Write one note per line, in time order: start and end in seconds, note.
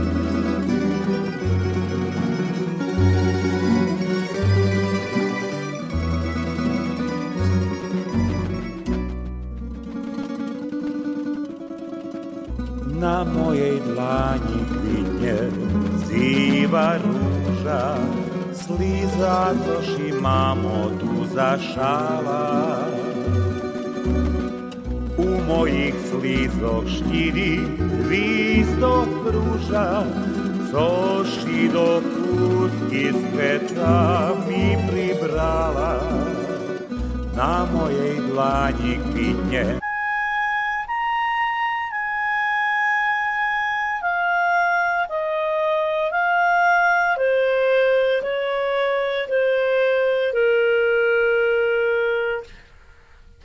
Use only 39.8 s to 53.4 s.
39.80 40.85 G#5
40.87 41.91 A#5
41.91 44.02 G#5
44.02 45.07 F5
45.08 46.11 D#5
46.11 47.16 F5
47.16 48.22 C5
48.22 49.27 C#5
49.28 50.33 C5
50.33 52.43 A#4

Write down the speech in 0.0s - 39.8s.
Mojej dlani kvitne ziva rúža, slíza zoši mamo tu. U mojich slízok štíri výzdok rúža, coši do pustky sveta mi pribrala. Na mojej dlani kvitne